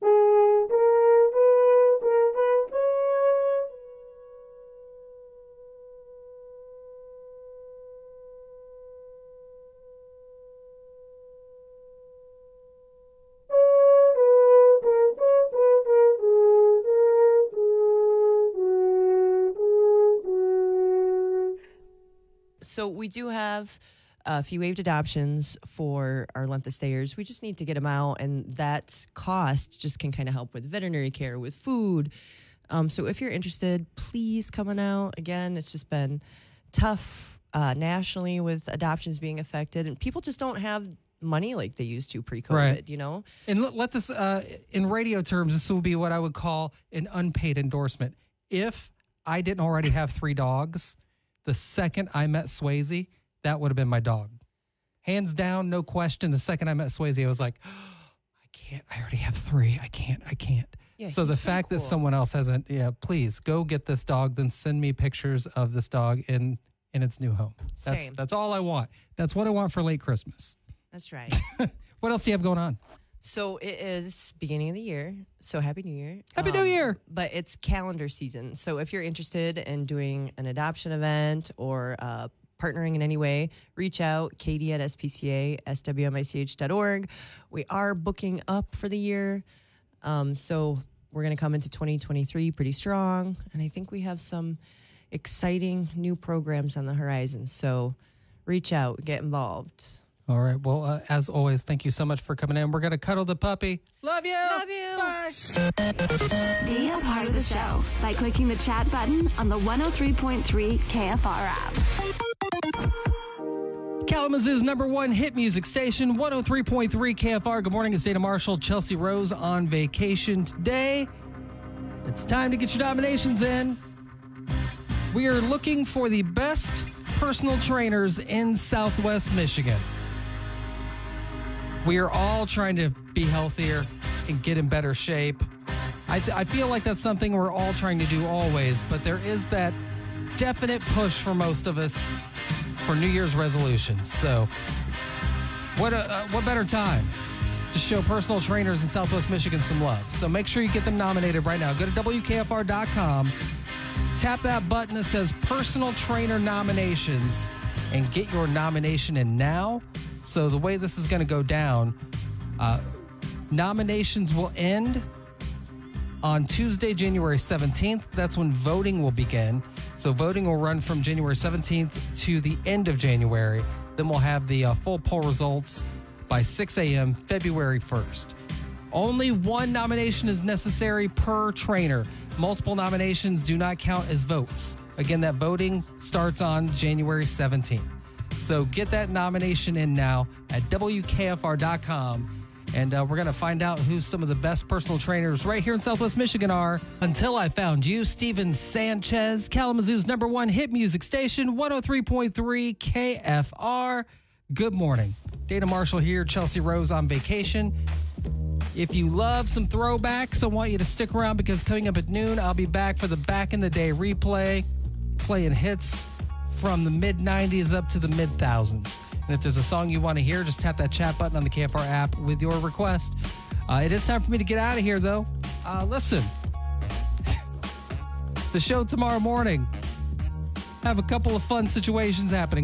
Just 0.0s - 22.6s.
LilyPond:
\new Staff \with { instrumentName = "horn" } { \time 4/4 \tempo 4 = 89 gis'4 ais'4 b'4 ais'8 b'8 | cis''4. b'2~ b'8~ | b'1~ | b'1~ |
b'1 | cis''4 b'4 ais'8 cis''8 b'8 ais'8 | gis'4 ais'4 gis'4. fis'8~ | fis'4 gis'4 fis'2 | }